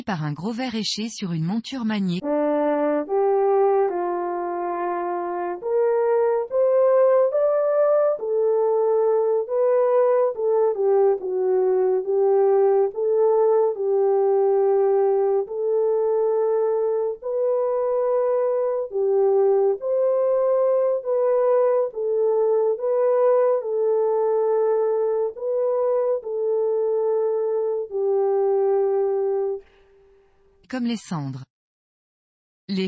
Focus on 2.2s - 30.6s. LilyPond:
\new Staff \with { instrumentName = "horn" } { \time 4/4 \tempo 4 = 70 d'4 g'4 f'2 | ais'4 c''4 d''4 a'4~ | a'8 b'4 a'8 g'8 fis'4 g'8~ | g'8 a'4 g'2 a'8~ |
a'4. b'2 g'8~ | g'8 c''4. b'4 a'4 | b'4 a'2 b'4 | a'2 g'2 | }